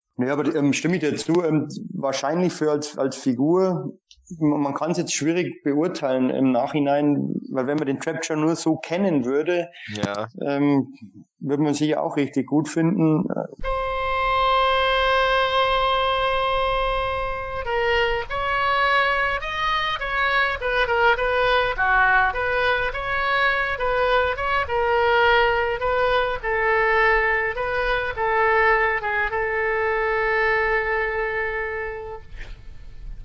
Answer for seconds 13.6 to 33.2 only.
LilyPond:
\new Staff \with { instrumentName = "oboe" } { \time 4/4 \tempo 4 = 103 c''1~ | c''2. ais'4 | cis''2 dis''4 cis''4 | b'8 ais'8 b'4 fis'4 b'4 |
cis''4. b'4 cis''8 ais'4~ | ais'4 b'4 a'2 | b'4 a'4. gis'8 a'4~ | a'1 | }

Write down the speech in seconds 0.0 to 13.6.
Nee, aber ähm, stimme ich dir zu, ähm, wahrscheinlich für als, als Figur, man kann es jetzt schwierig beurteilen im Nachhinein, weil wenn man den Trapture nur so kennen würde, Ja, ähm, würde man sicher auch richtig gut finden.